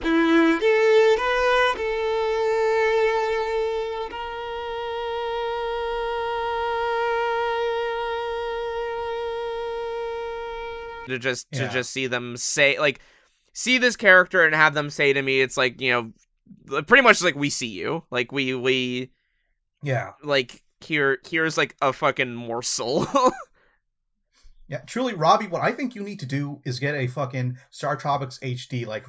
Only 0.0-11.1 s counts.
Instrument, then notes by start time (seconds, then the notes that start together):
violin
0.03 E4
0.60 A4
1.17 B4
1.77 A4
4.10 A#4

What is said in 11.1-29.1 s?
to just to Yeah. just see them say like, see this character and have them say to me, it's like you know, pretty much like we see you, like we we yeah, like here here's like a fucking morsel. yeah. Truly, Robbie, what I think you need to do is get a fucking StarTropics HD like